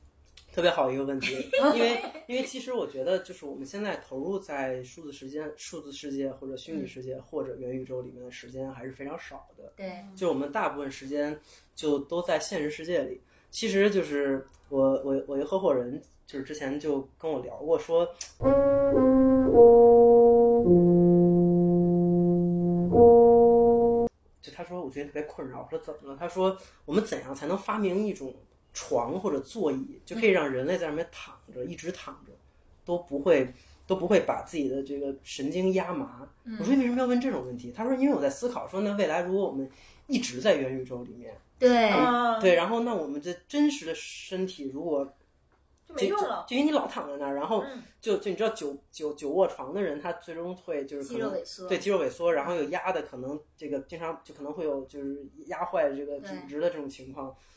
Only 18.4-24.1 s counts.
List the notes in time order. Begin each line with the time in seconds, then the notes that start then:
18.43 C#4
18.94 C4
19.53 A#3
20.64 F3
22.94 A#3